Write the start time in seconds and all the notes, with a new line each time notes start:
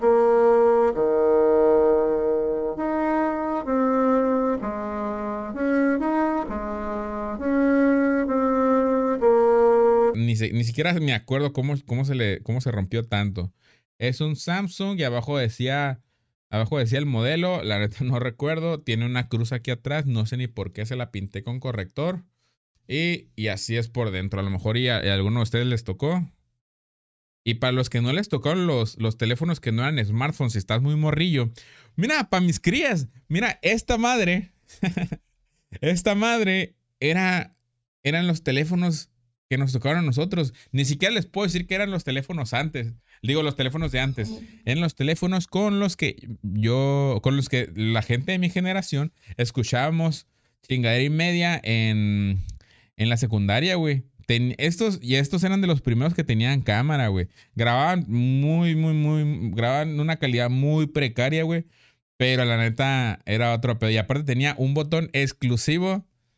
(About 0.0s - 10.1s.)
0.00 A#3
0.94 D#3
2.76 D#4
3.65 C4
4.61 G#3
5.53 C#4
5.99 D#4
6.49 G#3
7.38 C#4
8.27 C4
9.20 A#3